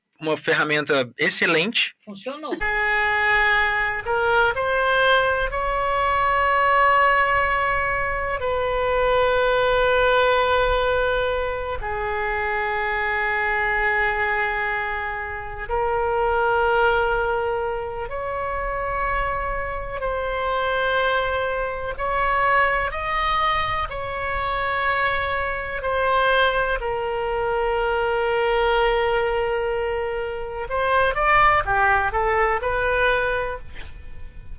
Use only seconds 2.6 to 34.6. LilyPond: \new Staff \with { instrumentName = "oboe" } { \time 4/4 \tempo 4 = 62 gis'4. ais'8 c''4 cis''4~ | cis''2 b'2~ | b'4. gis'2~ gis'8~ | gis'4. ais'2~ ais'8 |
cis''2 c''2 | cis''4 dis''4 cis''2 | c''4 ais'2.~ | ais'4 c''8 d''8 g'8 a'8 b'4 | }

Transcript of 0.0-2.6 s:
uma ferramenta excelente, Funcionou.